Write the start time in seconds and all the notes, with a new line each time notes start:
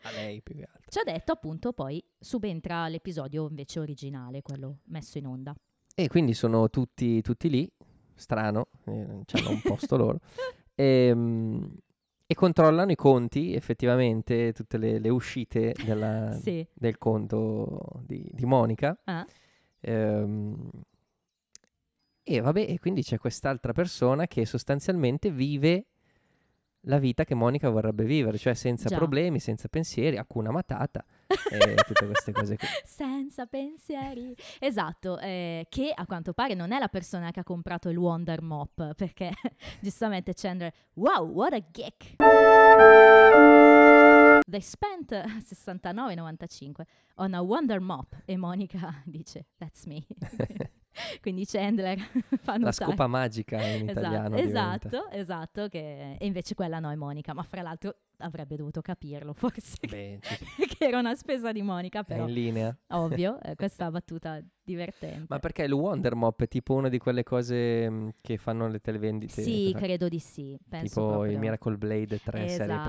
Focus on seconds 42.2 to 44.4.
42.20 C#4 A4 E5 A5
42.78 A3 G5
43.31 D4 D5 F5